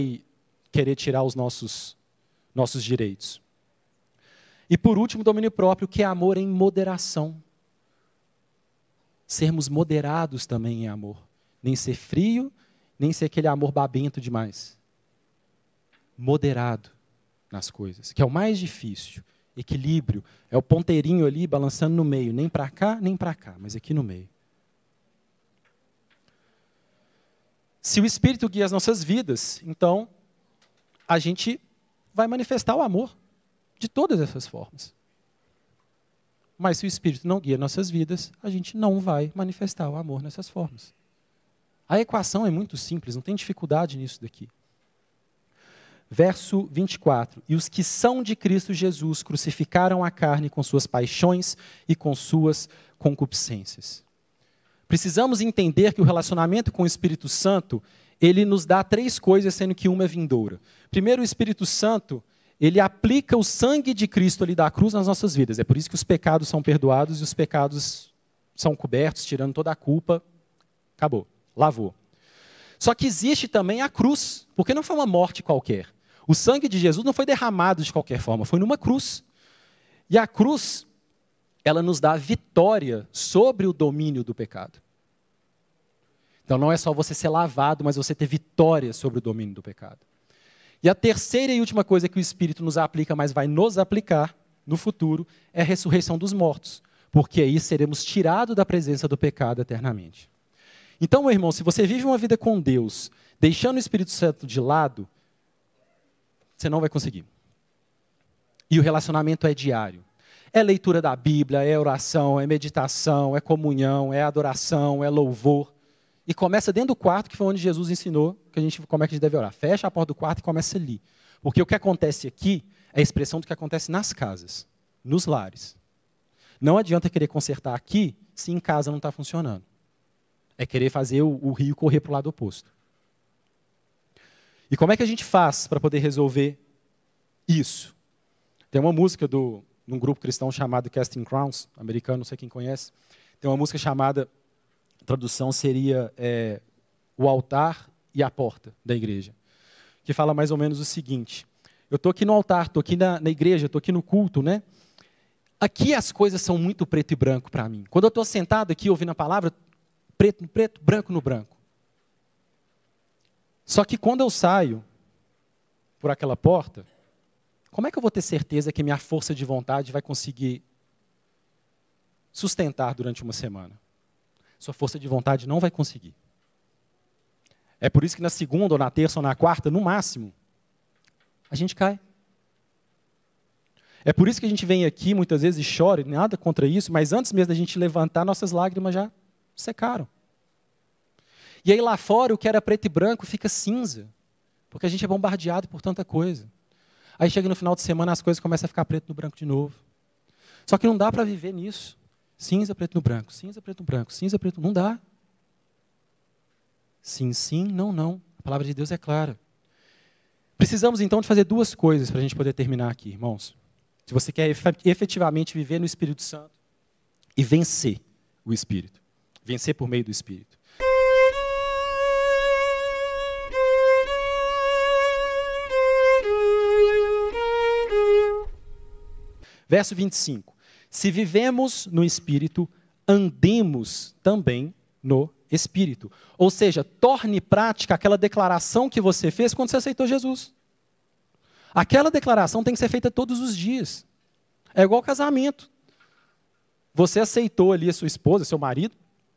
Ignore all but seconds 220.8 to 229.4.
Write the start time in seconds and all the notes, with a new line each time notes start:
220.80 C5
221.32 C#5
223.52 C5
224.06 C#5
225.69 C5
226.22 G#4
227.33 A#4
227.89 G#4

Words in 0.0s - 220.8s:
e querer tirar os nossos, nossos direitos. E por último, domínio próprio, que é amor em moderação. Sermos moderados também em amor. Nem ser frio, nem ser aquele amor babento demais. Moderado nas coisas, que é o mais difícil. Equilíbrio, é o ponteirinho ali balançando no meio, nem para cá, nem para cá, mas aqui no meio. Se o Espírito guia as nossas vidas, então a gente vai manifestar o amor de todas essas formas. Mas se o Espírito não guia nossas vidas, a gente não vai manifestar o amor nessas formas. A equação é muito simples, não tem dificuldade nisso daqui. Verso 24: E os que são de Cristo Jesus crucificaram a carne com suas paixões e com suas concupiscências. Precisamos entender que o relacionamento com o Espírito Santo, ele nos dá três coisas, sendo que uma é vindoura. Primeiro, o Espírito Santo, ele aplica o sangue de Cristo ali da cruz nas nossas vidas. É por isso que os pecados são perdoados e os pecados são cobertos, tirando toda a culpa. Acabou, lavou. Só que existe também a cruz, porque não foi uma morte qualquer. O sangue de Jesus não foi derramado de qualquer forma, foi numa cruz. E a cruz, ela nos dá vitória sobre o domínio do pecado. Então não é só você ser lavado, mas você ter vitória sobre o domínio do pecado. E a terceira e última coisa que o Espírito nos aplica, mas vai nos aplicar no futuro, é a ressurreição dos mortos. Porque aí seremos tirados da presença do pecado eternamente. Então, meu irmão, se você vive uma vida com Deus, deixando o Espírito Santo de lado, você não vai conseguir. E o relacionamento é diário. É leitura da Bíblia, é oração, é meditação, é comunhão, é adoração, é louvor. E começa dentro do quarto, que foi onde Jesus ensinou que a gente, como é que a gente deve orar. Fecha a porta do quarto e começa ali. Porque o que acontece aqui é a expressão do que acontece nas casas, nos lares. Não adianta querer consertar aqui se em casa não está funcionando. É querer fazer o, o rio correr para o lado oposto. E como é que a gente faz para poder resolver isso? Tem uma música do num grupo cristão chamado Casting Crowns, americano, não sei quem conhece. Tem uma música chamada, tradução seria é, O Altar e a Porta da Igreja, que fala mais ou menos o seguinte: Eu estou aqui no altar, estou aqui na, na igreja, estou aqui no culto, né? Aqui as coisas são muito preto e branco para mim. Quando eu estou sentado aqui ouvindo a palavra, preto no preto, branco no branco. Só que quando eu saio por aquela porta, como é que eu vou ter certeza que minha força de vontade vai conseguir sustentar durante uma semana? Sua força de vontade não vai conseguir. É por isso que na segunda, ou na terça, ou na quarta, no máximo, a gente cai. É por isso que a gente vem aqui muitas vezes e chora, nada contra isso, mas antes mesmo da gente levantar, nossas lágrimas já secaram. E aí lá fora, o que era preto e branco fica cinza, porque a gente é bombardeado por tanta coisa. Aí chega no final de semana, as coisas começam a ficar preto no branco de novo. Só que não dá para viver nisso. Cinza, preto no branco, cinza, preto no branco, cinza, preto. Não dá. Sim, sim, não, não. A palavra de Deus é clara. Precisamos então de fazer duas coisas para a gente poder terminar aqui, irmãos. Se você quer efetivamente viver no Espírito Santo e vencer o Espírito, vencer por meio do Espírito.